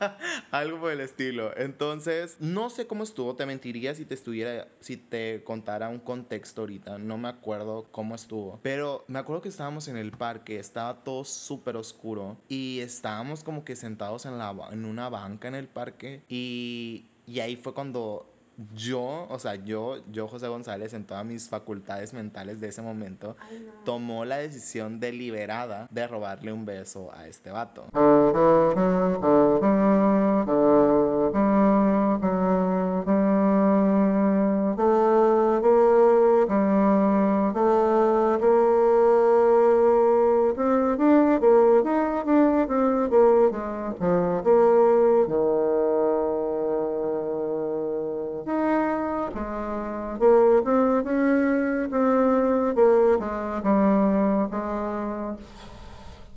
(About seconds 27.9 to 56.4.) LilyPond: \new Staff \with { instrumentName = "bassoon" } { \time 4/4 \tempo 4 = 70 d8 e8 fis8 d8 g4 d4 | g4 fis4 g2 | a4 ais4 g4~ g16 a8.~ | a16 ais2~ ais8 c'8 d'8 ais16~ |
ais16 dis'8 d'8 c'8 ais8 gis8 f8 ais8.~ | ais16 dis2.~ dis8. | dis'4 gis4 ais8 c'8 cis'4 | c'4 ais8 gis8 g4 gis4 | }